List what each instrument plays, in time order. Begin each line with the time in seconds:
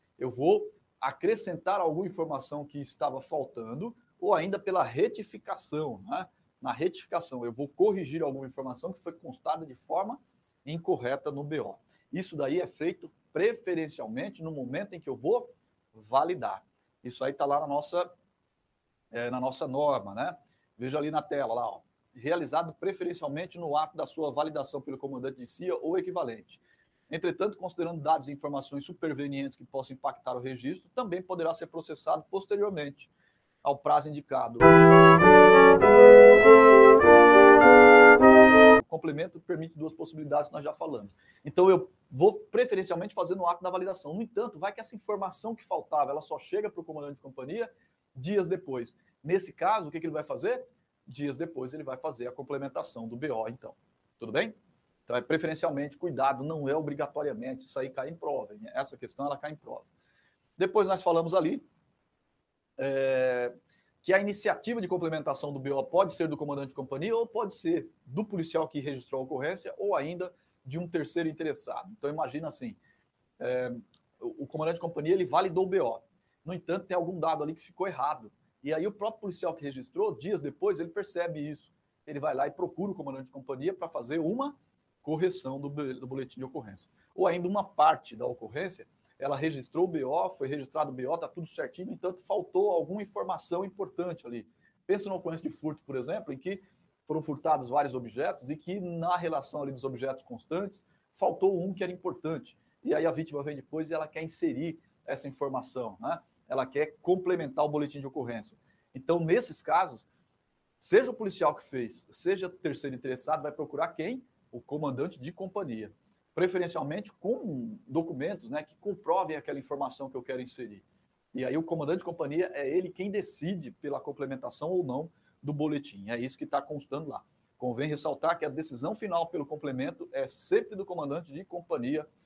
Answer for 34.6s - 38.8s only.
34.60 tuba E3, trombone E4, horn G4, trumpet B4
34.90 trumpet C#5
35.18 tuba F#3, trombone D4, horn A4, trumpet D5
35.52 trombone C#4
35.79 tuba G#3, trombone B3, horn B4, trumpet E5
36.41 tuba A3, trombone C4, horn A4
36.68 horn G4
36.99 tuba A#3, trombone D4, horn F4, trumpet D5
37.30 horn G4
37.60 tuba B3, horn G#4, trumpet F5
38.18 tuba C4, trombone D#4, horn G4, trumpet D#5
38.51 horn A4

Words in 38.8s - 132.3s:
O complemento permite duas possibilidades que nós já falamos. Então, eu vou preferencialmente fazer no ato da validação. No entanto, vai que essa informação que faltava, ela só chega para o comandante de companhia dias depois. Nesse caso, o que, que ele vai fazer? Dias depois, ele vai fazer a complementação do BO, então. Tudo bem? Então, é preferencialmente, cuidado, não é obrigatoriamente, isso aí cai em prova. Essa questão, ela cai em prova. Depois nós falamos ali é, que a iniciativa de complementação do BO pode ser do comandante de companhia ou pode ser do policial que registrou a ocorrência ou ainda de um terceiro interessado. Então, imagina assim, é, o comandante de companhia, ele validou o BO. No entanto, tem algum dado ali que ficou errado. E aí o próprio policial que registrou, dias depois, ele percebe isso. Ele vai lá e procura o comandante de companhia para fazer uma correção do, do boletim de ocorrência. Ou ainda uma parte da ocorrência, ela registrou o BO, foi registrado o BO, está tudo certinho, no entanto, faltou alguma informação importante ali. Pensa no ocorrência de furto, por exemplo, em que foram furtados vários objetos e que na relação ali dos objetos constantes, faltou um que era importante. E aí a vítima vem depois e ela quer inserir essa informação, né? Ela quer complementar o boletim de ocorrência. Então, nesses casos, seja o policial que fez, seja o terceiro interessado, vai procurar quem? O comandante de companhia, preferencialmente com documentos né, que comprovem aquela informação que eu quero inserir. E aí o comandante de companhia é ele quem decide pela complementação ou não do boletim. É isso que está constando lá. Convém ressaltar que a decisão final pelo complemento é sempre do comandante de companhia